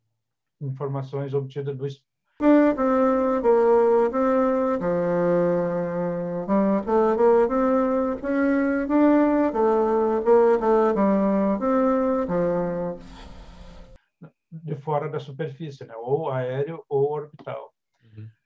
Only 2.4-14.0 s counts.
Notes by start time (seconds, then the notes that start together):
2.40 D4
2.76 C4
3.42 A#3
4.11 C4
4.80 F3
6.46 G3
6.85 A3
7.16 A#3
7.47 C4
8.22 C#4
8.87 D4
9.52 A3
10.24 A#3
10.60 A3
10.94 G3
11.59 C4
12.27 F3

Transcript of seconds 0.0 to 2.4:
informações obtidas do,